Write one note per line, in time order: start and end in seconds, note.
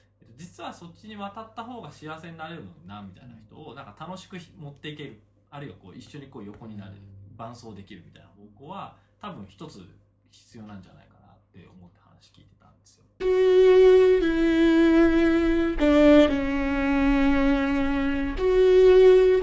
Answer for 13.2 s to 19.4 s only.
13.20 14.21 F#4
14.21 15.76 E4
15.79 16.28 D4
16.28 18.35 C#4
18.37 19.41 F#4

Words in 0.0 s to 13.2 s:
えっと実はそっちに渡った方が幸せになれるのになみたいな人をなんか楽しく持っていけるあるいはこう一緒にこう横になれる伴走できるみたいな方向は多分一つ必要なんじゃないかなって思って話聞いてたんですよ。